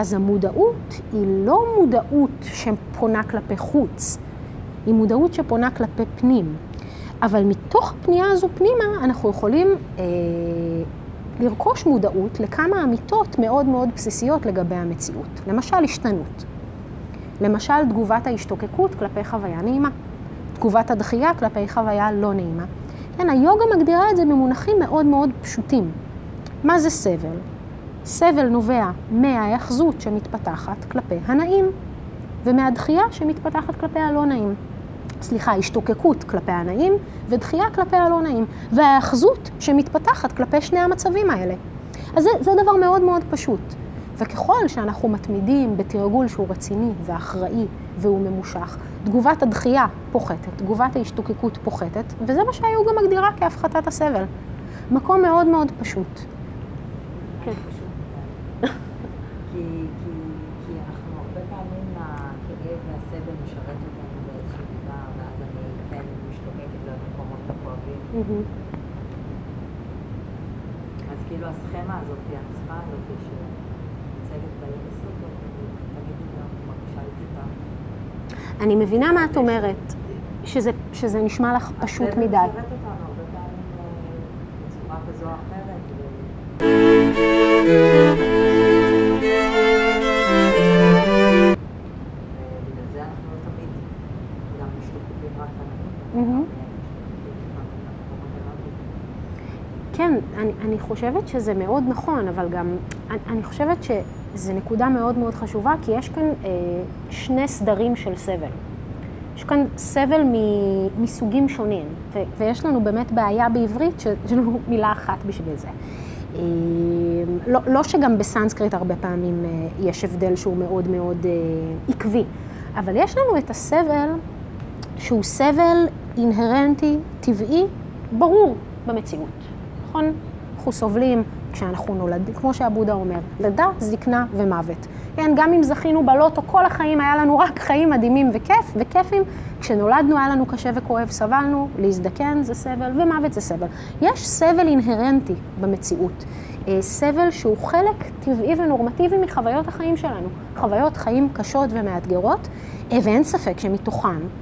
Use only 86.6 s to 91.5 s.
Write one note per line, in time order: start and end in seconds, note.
86.60 87.13 A2
86.60 87.13 C#4
86.60 87.12 E4
86.60 87.12 A4
87.13 87.65 A3
87.13 87.91 E4
87.13 87.65 A4
87.13 87.64 C#5
87.64 88.18 E3
87.64 88.18 G#4
87.64 88.15 B4
87.91 88.15 D4
88.15 90.24 C4
88.15 89.20 E4
88.15 89.19 A4
88.21 89.21 A2
89.20 90.25 A3
89.20 89.98 A4
89.20 89.50 E5
89.50 90.00 F5
90.00 90.78 C5
90.00 90.52 E5
90.25 90.51 G3
90.25 90.50 E4
90.50 91.02 A4
90.50 91.54 D5
90.57 91.03 F3
90.79 90.92 B4
90.92 91.05 A4
91.03 91.54 G3
91.03 91.30 G4
91.03 91.54 B4
91.30 91.54 F4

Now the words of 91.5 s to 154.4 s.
ובגלל זה אנחנו לא תמיד גם משתוקקים רק על כן, אני, אני חושבת שזה מאוד נכון, אבל גם אני, אני חושבת שזו נקודה מאוד מאוד חשובה, כי יש כאן אה, שני סדרים של סבל. יש כאן סבל מ, מסוגים שונים, ו, ויש לנו באמת בעיה בעברית שיש לנו מילה אחת בשביל זה. אה, לא, לא שגם בסנסקריט הרבה פעמים אה, יש הבדל שהוא מאוד מאוד אה, עקבי, אבל יש לנו את הסבל שהוא סבל אינהרנטי, טבעי, ברור במציאות. נכון? אנחנו סובלים כשאנחנו נולדים, כמו שעבודה אומר, לידה, זקנה ומוות. כן, גם אם זכינו בלוטו, כל החיים היה לנו רק חיים מדהימים וכיף, וכיפים. כשנולדנו היה לנו קשה וכואב, סבלנו, להזדקן זה סבל, ומוות זה סבל. יש סבל אינהרנטי במציאות. אה, סבל שהוא חלק טבעי ונורמטיבי מחוויות החיים שלנו. חוויות חיים קשות ומאתגרות, אה, ואין ספק שמתוכן,